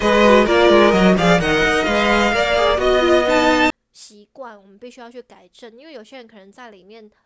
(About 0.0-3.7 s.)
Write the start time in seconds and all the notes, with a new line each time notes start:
0.00 G#3 G#4 B4 D#5
0.24 F#4
0.44 A#3 F4 A#4 D5
0.69 G#3
0.91 F#3 F#4 D#5
1.17 F3 G#4 D5 F5
1.40 D#3 A#4 D#5 F#5
1.64 D#4
1.84 G#3 B4 F5
2.32 A#3 A#4 D5
2.56 G#4
2.77 B3 F#4 D#5
2.99 F4
3.27 D#4 A5